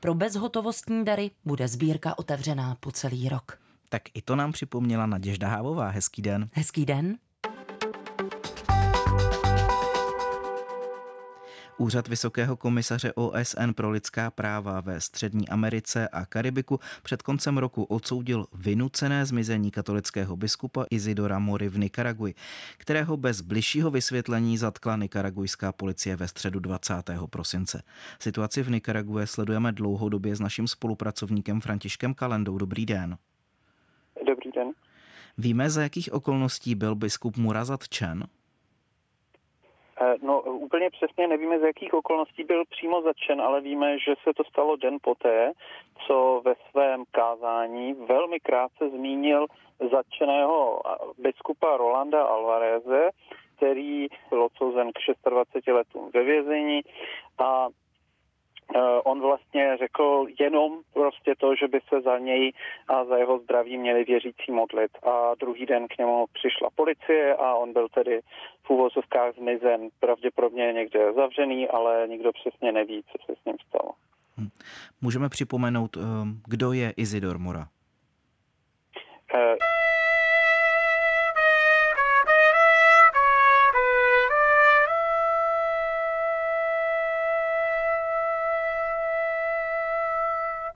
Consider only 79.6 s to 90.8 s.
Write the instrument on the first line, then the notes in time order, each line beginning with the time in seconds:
trumpet
79.60 E5
81.35 D#5
81.96 C#5
82.26 D#5
82.53 E5
83.13 C#5
83.73 B4
84.29 D5
84.86 E5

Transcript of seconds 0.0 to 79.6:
pro bezhotovostní dary bude sbírka otevřená po celý rok. Tak i to nám připomněla Naděžda Hávová. Hezký den. Hezký den. Úřad Vysokého komisaře OSN pro lidská práva ve Střední Americe a Karibiku před koncem roku odsoudil vynucené zmizení katolického biskupa Izidora Mory v Nikaraguji, kterého bez bližšího vysvětlení zatkla nikaragujská policie ve středu 20. prosince. Situaci v Nikarague sledujeme dlouhodobě s naším spolupracovníkem Františkem Kalendou. Dobrý den. Den. Víme, za jakých okolností byl biskup Mura zatčen? Eh, no, úplně přesně nevíme, z jakých okolností byl přímo zatčen, ale víme, že se to stalo den poté, co ve svém kázání velmi krátce zmínil zatčeného biskupa Rolanda Alvareze, který byl odsouzen k 26 letům ve vězení a Eh, on vlastně řekl jenom prostě to, že by se za něj a za jeho zdraví měli věřící modlit. A druhý den k němu přišla policie a on byl tedy v úvozovkách zmizen, pravděpodobně někde zavřený, ale nikdo přesně neví, co se s ním stalo. Hm. Můžeme připomenout, eh, kdo je Izidor Mora? Eh,